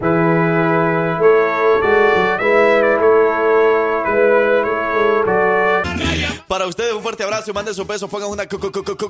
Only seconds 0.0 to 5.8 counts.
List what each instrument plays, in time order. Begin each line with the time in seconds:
0.00 tuba E3, trombone E4, horn G#4, trumpet B4
1.17 tuba A3, horn A4, trumpet C#5
1.81 tuba G#3, trombone F#4, trumpet D5
2.14 tuba F#3
2.38 tuba G#3, trombone E4, horn B4, trumpet E5
2.82 trumpet D5
2.98 tuba A3, horn A4, trumpet C#5
4.04 tuba G#3, horn B4, trumpet B4
4.63 tuba A3, horn A4, trumpet C#5
4.93 tuba G#3
5.26 tuba F#3, trombone F#4, trumpet D5